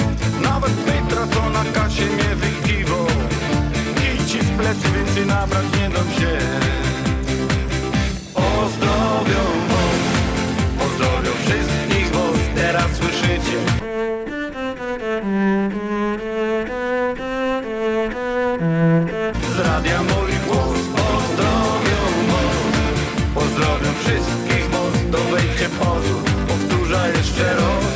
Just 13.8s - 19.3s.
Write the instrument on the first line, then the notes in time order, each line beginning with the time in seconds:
cello
13.80 A3
14.28 D4
14.53 C4
14.77 B3
15.00 A3
15.22 G3
15.72 G#3
16.18 A3
16.67 B3
17.18 C4
17.63 A3
18.12 B3
18.59 E3
19.10 A3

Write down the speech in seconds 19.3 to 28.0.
z radia mój głos. Pozdrowią was, pozdrowią wszystkich was To wejdźcie pozór, powtórzę jeszcze raz.